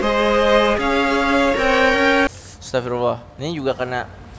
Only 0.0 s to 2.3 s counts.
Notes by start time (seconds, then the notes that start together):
0.00 G#3 G#4 C5 D#5
0.77 C#4 C#5 F5
1.54 C4 A#4 G5
1.93 C#4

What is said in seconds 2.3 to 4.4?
Astagfirullah. Ini juga karena